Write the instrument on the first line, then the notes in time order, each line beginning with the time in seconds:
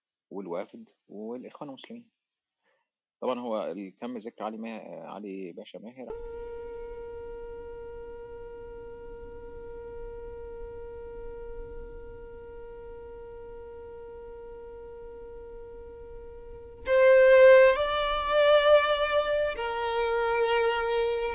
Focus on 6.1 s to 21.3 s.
violin
6.10 A#4
16.86 C5
17.76 D5
19.55 A#4